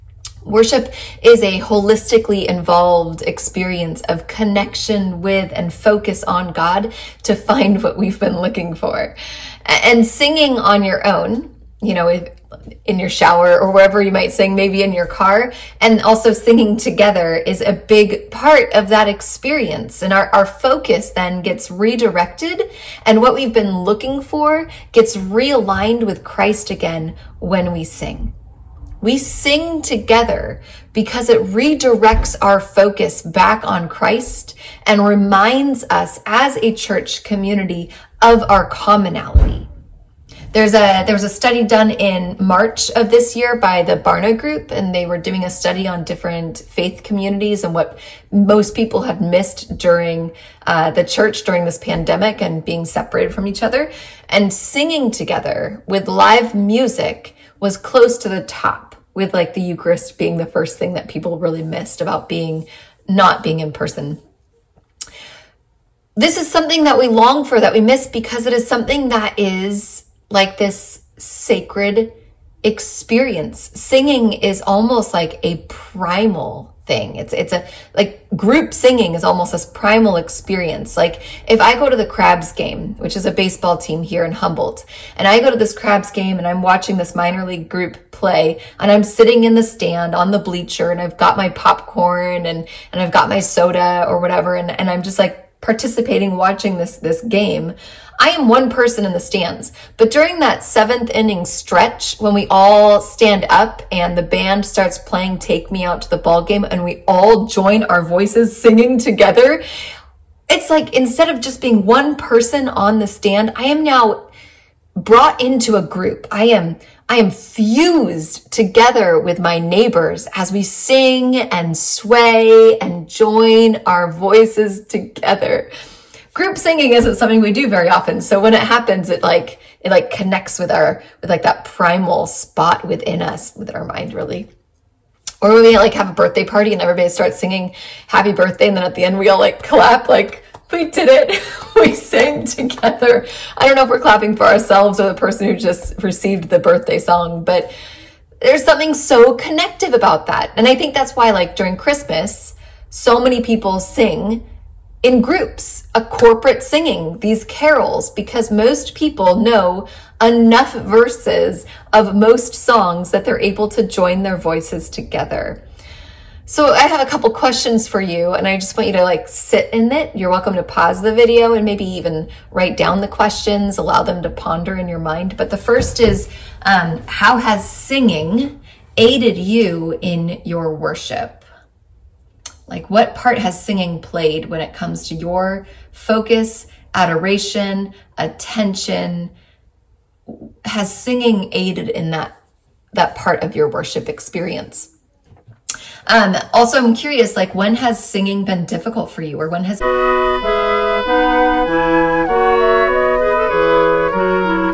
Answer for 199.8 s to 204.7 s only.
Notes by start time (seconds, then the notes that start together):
199.80 B3 F#4 B4 D#5
200.41 G#3 G#4 E5
201.04 B3 D#4 F#5
201.64 E3 E4 G#5
202.25 A#3 F#4 C#5 F#5
202.59 E5
202.86 B3
202.92 D#5
203.19 G#4 B4
203.35 A4
203.49 E3 G#4 C#5
204.11 F#3 F#4 A#4
204.43 E4